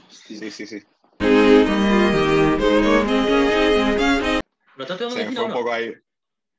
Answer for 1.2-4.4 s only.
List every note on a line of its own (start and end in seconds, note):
1.20 1.66 G#3
1.20 1.66 C4
1.20 1.87 D#4
1.20 1.66 G#4
1.66 2.12 G3
1.66 2.58 A#3
1.66 2.58 D#5
1.89 2.12 F4
2.12 2.58 D#3
2.12 2.59 G4
2.58 3.27 G#3
2.58 2.82 G#3
2.58 3.05 D#4
2.58 2.81 C5
2.81 3.06 A#3
2.81 3.05 C#5
3.05 3.27 C4
3.05 4.41 G#4
3.05 3.97 D#5
3.27 3.52 A#3
3.27 3.50 C#4
3.50 3.75 C4
3.50 3.73 D#4
3.73 3.98 G#3
3.73 3.97 C4
3.97 4.20 C#4
3.97 4.21 F5
4.20 4.41 C4
4.20 4.41 D#4
4.20 4.41 D#5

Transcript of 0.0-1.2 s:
Sí, sí, sí.